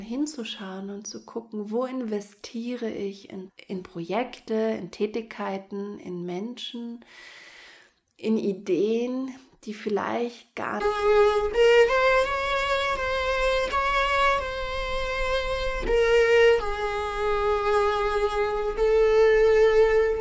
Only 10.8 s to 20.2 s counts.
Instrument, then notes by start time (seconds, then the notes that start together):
viola
10.80 G#4
11.54 A#4
11.88 C5
12.25 C#5
12.96 C5
13.71 C#5
14.39 C5
15.87 A#4
16.59 G#4
18.76 A4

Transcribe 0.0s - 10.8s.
hinzuschauen und zu gucken, wo investiere ich in, in Projekte, in Tätigkeiten, in Menschen, in Ideen, die vielleicht gar